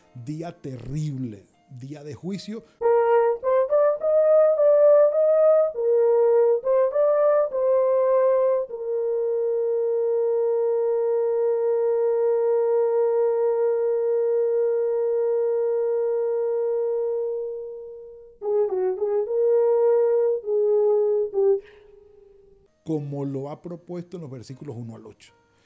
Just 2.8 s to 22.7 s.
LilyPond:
\new Staff \with { instrumentName = "horn" } { \time 4/4 \tempo 4 = 102 ais'4 c''8 d''8 dis''4 d''4 | dis''4 ais'4. c''8 d''4 | c''2 ais'2~ | ais'1~ |
ais'1~ | ais'1~ | ais'2~ ais'8 gis'8 fis'8 gis'8 | ais'2 gis'4. g'8 | }